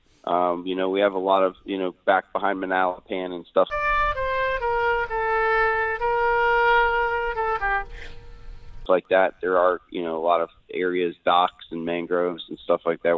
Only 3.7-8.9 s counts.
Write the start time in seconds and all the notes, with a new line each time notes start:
3.70 D5
4.14 C5
4.60 A#4
5.09 A4
6.00 A#4
7.35 A4
7.60 G4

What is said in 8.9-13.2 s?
like that. There are you know a lot of areas, docks and mangroves and stuff like that